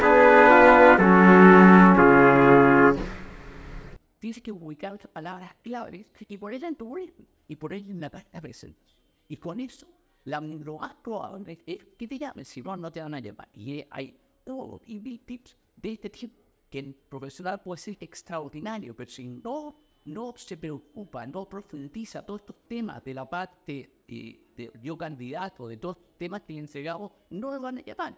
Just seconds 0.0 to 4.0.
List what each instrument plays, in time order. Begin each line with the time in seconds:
0.00 cello B3, trombone D4, trumpet G#4 B4
0.49 trumpet F4
0.98 cello F#3, trombone C#4, trumpet F#4 A4
1.97 cello C#3, trumpet F4 G#4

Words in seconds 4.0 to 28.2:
tienes que ubicar las palabras claves y ponerla en tu currículum y ponerla en la carta presente. Y con eso, la, lo más probable es que te llamen, si no, no te van a llamar. Y hay todos y mil tips de este tipo que el profesional puede ser extraordinario, pero si no, no se preocupa, no profundiza todos estos temas de la parte de, de yo candidato, de todos los temas que le entregamos, no lo van a llamar